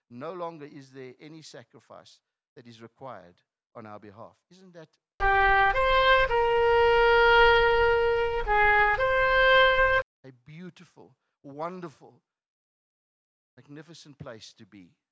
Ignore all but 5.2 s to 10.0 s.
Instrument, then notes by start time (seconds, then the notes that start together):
oboe
5.20 G4
5.74 C5
6.29 A#4
8.46 G#4
8.98 C5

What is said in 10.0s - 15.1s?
a beautiful, wonderful, magnificent place to be?